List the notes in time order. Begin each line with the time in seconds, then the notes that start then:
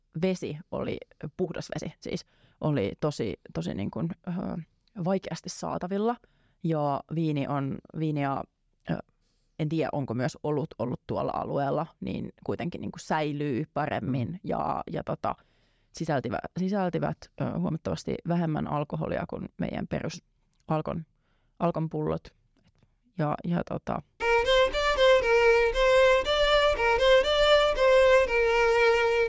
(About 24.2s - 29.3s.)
24.20 A#4
24.44 C5
24.73 D5
24.96 C5
25.21 A#4
25.73 C5
26.24 D5
26.76 A#4
26.99 C5
27.23 D5
27.76 C5
28.27 A#4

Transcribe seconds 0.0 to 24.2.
vesi oli, puhdas vesi siis, oli tosi, tosi niin kuin, vaikeasti saatavilla. Ja viini, on, viini ja en tiedä onko myös ollut ollut tuolla alueella, niin kuitenkin niin kuin säilyy paremmin mm. ja, ja tota, sisältivät, sisältivät huomattavasti vähemmän alkoholia kuin meidän perus alkon, alkon pullot. Ja, ja tota,